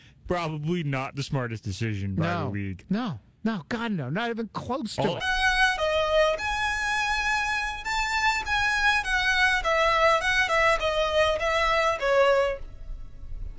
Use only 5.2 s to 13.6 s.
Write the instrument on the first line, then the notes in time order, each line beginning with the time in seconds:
violin
5.20 F#5
5.77 D#5
6.38 G#5
7.84 A5
8.45 G#5
9.03 F#5
9.64 E5
10.21 F#5
10.48 E5
10.79 D#5
11.39 E5
11.99 C#5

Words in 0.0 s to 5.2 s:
probably not the smartest decision by no, the league. no, no, God, no, not even close to Al- it.